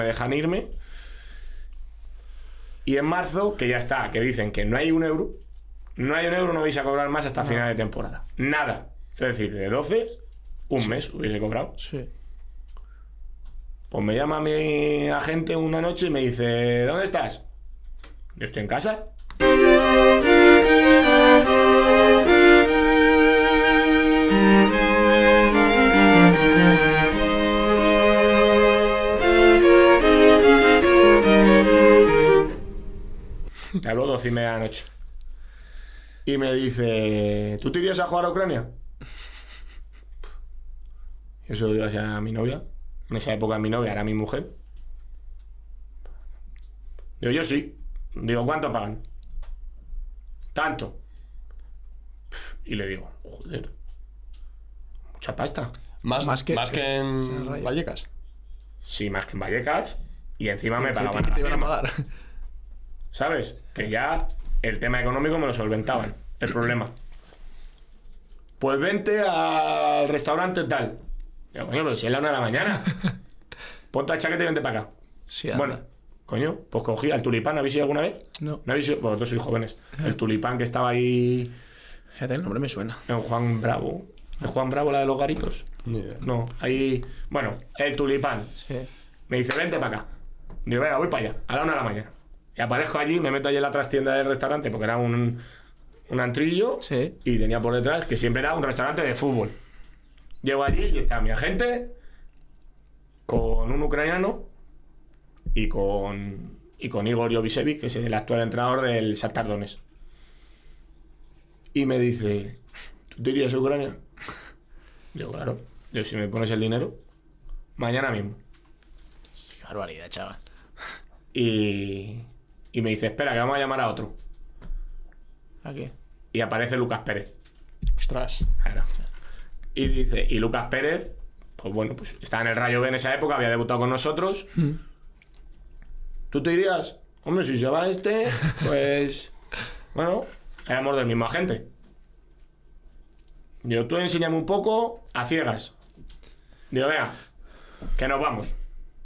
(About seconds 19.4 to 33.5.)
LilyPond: <<
  \new Staff \with { instrumentName = "violin" } { \time 4/4 \tempo 4 = 147 c''8 d''8 dis''4 f''4 g''4~ | g''4 dis''2 f''4 | g''1 | ais''4 gis''2 f''4~ |
f''4 g''2 dis''4~ | dis''1 | f''4 cis''4 dis''4 f''4 | cis''4 dis''8 cis''8 c''4 ais'4 | }
  \new Staff \with { instrumentName = "violin" } { \time 4/4 g'4 c''4 ais'4. c''8 | d''4 c''2 ais'4~ | ais'1~ | ais'4 c''2 ais'4~ |
ais'2. c''4~ | c''1~ | c''4 ais'4 gis'2 | ais'2 gis'4. g'8 | }
  \new Staff \with { instrumentName = "viola" } { \time 4/4 dis'8 f'8 g'4 f'4 dis'4 | d'4 g'4 gis'4 f'4 | dis'1~ | dis'2. d'8 c'8 |
d'4 dis'2.~ | dis'16 gis'16 dis'8 gis'2. | f'2 dis'4 cis'8 dis'8 | f'4 dis'2. | }
  \new Staff \with { instrumentName = "cello" } { \time 4/4 c'2 d'4 dis'4 | b4 c'2 d'4 | dis'1 | g4 gis2. |
g8 f8 dis8 f8 dis4 gis4~ | gis1 | a4 ais4 c'4 cis'8 c'8 | ais8 gis8 g4 gis4 dis4 | }
>>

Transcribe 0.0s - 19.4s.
dejan irme. Y en marzo, que ya está, que dicen que no hay un euro, no hay un euro, no vais a cobrar más hasta final de temporada. Nada. Es decir, de 12, un mes hubiese cobrado. Sí. Pues me llama mi agente una noche y me dice, ¿dónde estás? Yo estoy en casa.